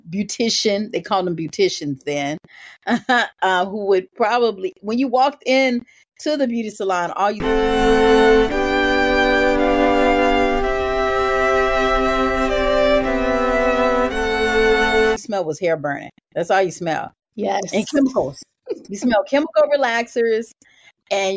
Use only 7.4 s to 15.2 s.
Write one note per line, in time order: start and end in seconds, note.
7.40 8.50 A3
7.40 8.47 C4
7.40 8.49 A4
7.40 8.50 F#5
8.48 10.62 B3
8.48 10.62 D4
8.48 14.14 G4
8.48 9.57 G5
9.58 10.63 F5
10.62 13.03 C4
10.62 15.16 C4
10.62 12.49 E5
12.49 13.02 D5
13.04 14.10 B3
13.04 14.10 E5
14.10 15.16 A3
14.10 15.16 A4
14.10 15.16 F#5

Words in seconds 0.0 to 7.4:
beautician, they called them beauticians then, uh, who would probably when you walked in to the beauty salon, all you